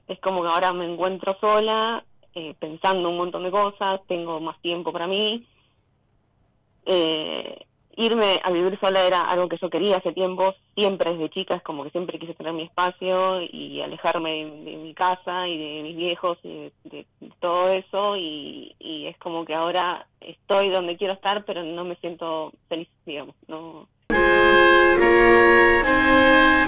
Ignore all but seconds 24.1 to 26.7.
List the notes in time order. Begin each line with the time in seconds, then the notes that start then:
24.10 G#3 F4 C5 G#5
24.99 A#3 C#5 A#5
25.82 C4 D#4 C5 G#5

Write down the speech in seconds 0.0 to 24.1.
Es como que ahora me encuentro sola, eh, pensando un montón de cosas, tengo más tiempo para mí. Eh, irme a vivir sola era algo que yo quería hace tiempo, siempre desde chica, es como que siempre quise tener mi espacio y alejarme de, mi casa y de mis viejos y de, todo eso y, es como que ahora estoy donde quiero estar pero no me siento feliz, digamos, no,